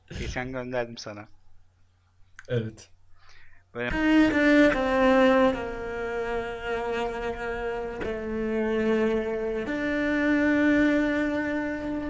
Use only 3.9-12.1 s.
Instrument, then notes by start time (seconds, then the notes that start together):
cello
3.91 D#4
4.31 D4
4.73 C4
5.54 A#3
8.03 A3
9.66 D4